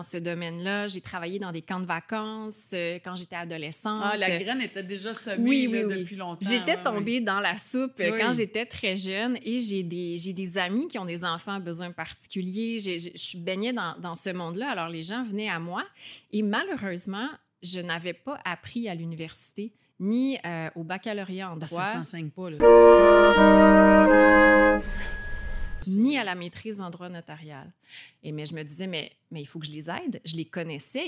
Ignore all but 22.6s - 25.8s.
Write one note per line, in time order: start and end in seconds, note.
22.60 22.97 A#3
22.60 23.33 F4
22.60 24.08 A#4
22.60 23.33 D5
22.97 23.33 G#3
23.33 24.07 G3
23.33 24.79 D#4
23.33 24.05 D#5
24.05 24.80 G#3
24.05 24.82 G#4
24.05 24.79 C5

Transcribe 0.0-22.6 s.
ce domaine-là. J'ai travaillé dans des camps de vacances euh, quand j'étais adolescente. Ah, la graine était déjà semée Oui, oui, oui. depuis longtemps. J'étais tombée dans la soupe euh, quand j'étais très jeune et j'ai des, j'ai des amis qui ont des enfants à besoins particuliers. Je suis baignée dans, dans ce monde-là. Alors, les gens venaient à moi et malheureusement, je n'avais pas appris à l'université ni euh, au baccalauréat en Ben, droit, ça s'enseigne pas, là.